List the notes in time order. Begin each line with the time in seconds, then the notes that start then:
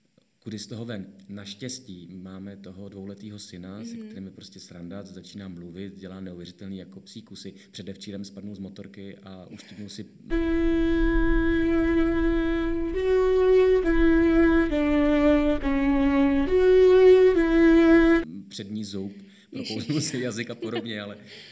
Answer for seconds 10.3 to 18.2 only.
10.30 E4
12.94 F#4
13.84 E4
14.70 D4
15.62 C#4
16.47 F#4
17.34 E4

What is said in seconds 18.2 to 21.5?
přední zub, prokouznul si jazyk a podobně, ale